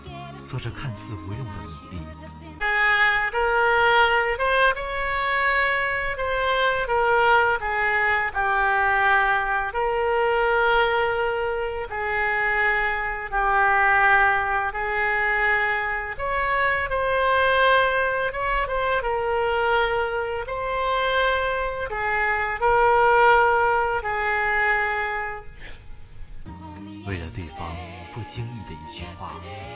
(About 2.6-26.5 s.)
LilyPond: \new Staff \with { instrumentName = "oboe" } { \time 4/4 \tempo 4 = 84 gis'4 ais'4. c''8 cis''4~ | cis''4 c''4 ais'4 gis'4 | g'2 ais'2~ | ais'4 gis'2 g'4~ |
g'4 gis'2 cis''4 | c''2 cis''8 c''8 ais'4~ | ais'4 c''2 gis'4 | ais'2 gis'2 | }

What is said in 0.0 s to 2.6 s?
做着看似无用的努力，